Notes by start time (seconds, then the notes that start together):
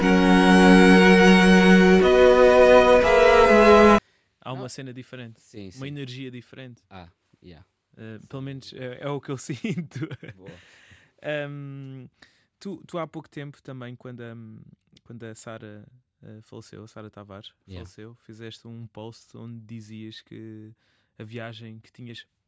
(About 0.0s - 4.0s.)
0.00 F#3 C#4 A#4 F#5
0.98 F#4
2.01 B3 B4 D#5
3.02 A#3 G#4 E5
3.49 G#3